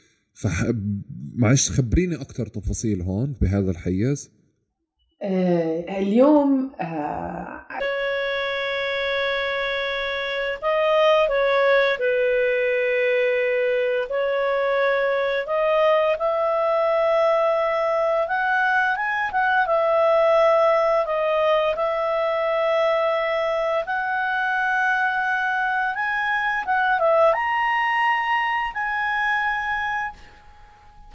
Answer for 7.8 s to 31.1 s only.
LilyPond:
\new Staff \with { instrumentName = "clarinet" } { \time 4/4 \tempo 4 = 86 cis''1 | dis''4 cis''4 b'2~ | b'4 cis''2 dis''4 | e''2. fis''4 |
gis''8 fis''8 e''2 dis''4 | e''2. fis''4~ | fis''2 gis''4 fis''8 e''8 | ais''2 gis''2 | }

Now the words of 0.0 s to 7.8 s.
فح... معلش خبريني أكثر تفاصيل هون بهذا الحيز. اليوم آه